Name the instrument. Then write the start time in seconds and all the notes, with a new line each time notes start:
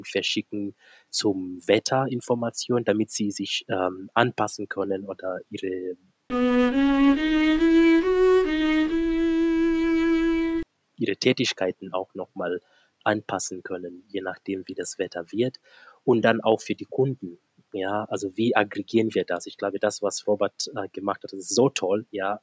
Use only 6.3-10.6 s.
viola
6.30 B3
6.72 C#4
7.16 D#4
7.58 E4
8.02 F#4
8.44 D#4
8.89 E4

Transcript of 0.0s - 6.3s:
verschicken zum Wetterinformation, damit sie sich ähm, anpassen können oder ihre,